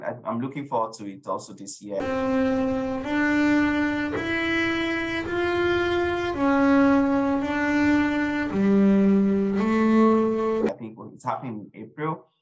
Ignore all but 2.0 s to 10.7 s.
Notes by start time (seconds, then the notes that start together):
2.00 C4
3.04 D4
4.16 E4
5.25 F4
6.34 C#4
7.41 D4
8.51 G3
9.59 A3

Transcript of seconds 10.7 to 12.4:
I think it's happening in April.